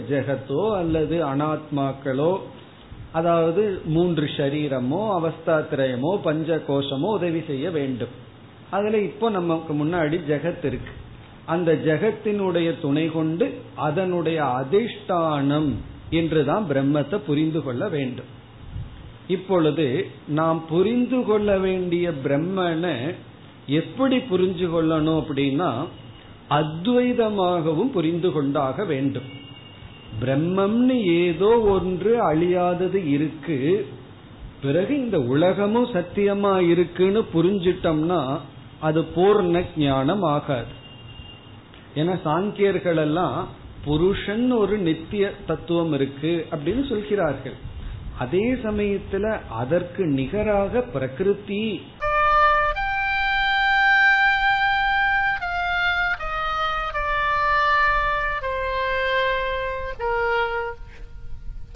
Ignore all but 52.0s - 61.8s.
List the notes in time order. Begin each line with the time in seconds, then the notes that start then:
52.00 D5
52.75 G5
55.40 F5
56.19 D#5
56.93 D5
58.41 C5
59.99 A#4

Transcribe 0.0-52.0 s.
ஜெகத்தோ அல்லது அனாத்மாக்களோ அதாவது மூன்று ஷரீரமோ அவஸ்தாத்திரயமோ பஞ்ச கோஷமோ உதவி செய்ய வேண்டும். அதுல இப்போ நமக்கு முன்னாடி ஜெகத் இருக்கு. அந்த ஜெகத்தினுடைய துணை கொண்டு அதனுடைய அதிஷ்டானம் என்றுதான் பிரம்மத்தை புரிந்து கொள்ள வேண்டும். இப்பொழுது நாம் புரிந்து கொள்ள வேண்டிய பிரம்மனை எப்படி புரிஞ்சு கொள்ளணும் அப்படின்னா அத்வைதமாகவும் புரிந்து கொண்டாக வேண்டும். பிரம்மம்னு ஏதோ ஒன்று அழியாதது இருக்கு. பிறகு இந்த உலகமும் சத்தியமா இருக்குன்னு புரிஞ்சிட்டோம்னா அது பூர்ண ஞானம் ஆகாது. ஏன்னா சாங்கியர்கள் எல்லாம் புருஷன் ஒரு நித்திய தத்துவம் இருக்கு அப்படின்னு சொல்கிறார்கள். அதே சமயத்துல அதற்கு நிகராக பிரகிருதி